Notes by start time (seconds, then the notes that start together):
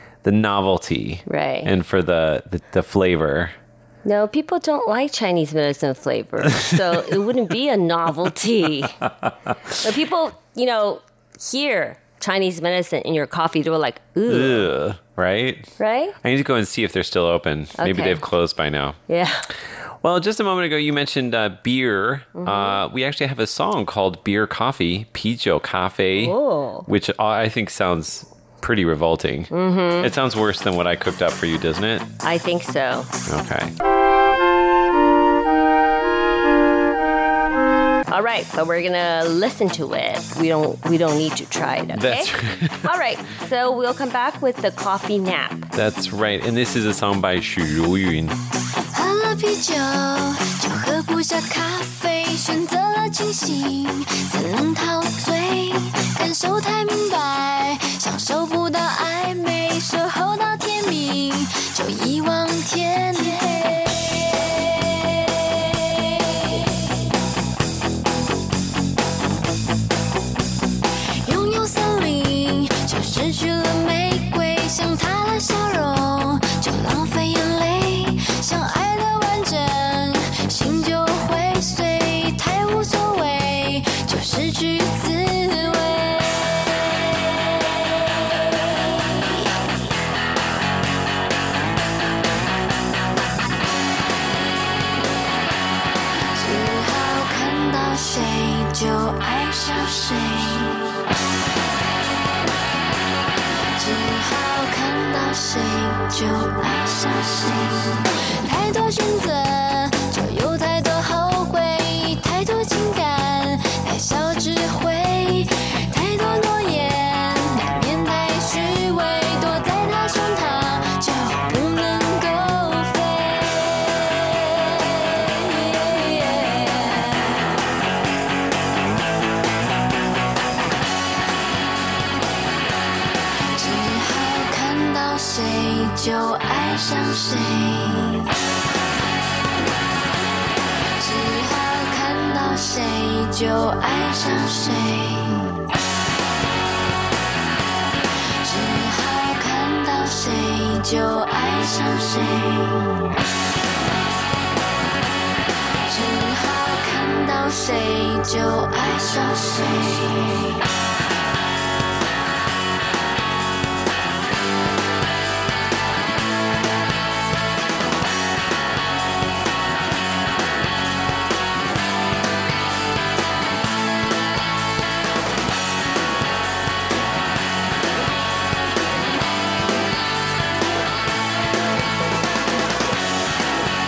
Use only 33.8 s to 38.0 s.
33.80 E4 G4 C5 G5
34.36 F4 A5
34.90 D4 A#4 A#5
35.44 D#4 G5
35.98 F4 G#5
36.42 D4
36.93 D#4 G5
37.50 C4 C5 G#5